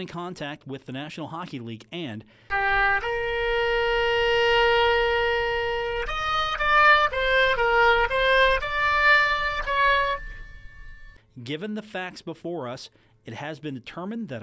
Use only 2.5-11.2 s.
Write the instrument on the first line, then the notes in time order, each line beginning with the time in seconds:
oboe
2.50 G4
3.01 A#4
6.07 D#5
6.58 D5
7.11 C5
7.57 A#4
8.09 C5
8.61 D5
9.66 C#5